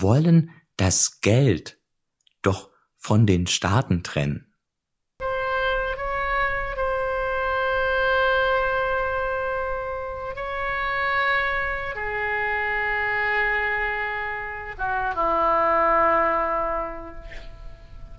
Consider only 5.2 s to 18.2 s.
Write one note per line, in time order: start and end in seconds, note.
5.20 5.96 C5
5.96 6.76 C#5
6.76 10.35 C5
10.35 11.95 C#5
11.95 14.75 G#4
14.77 15.15 F#4
15.15 17.15 E4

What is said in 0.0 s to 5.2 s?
wollen das Geld doch von den Staaten trennen.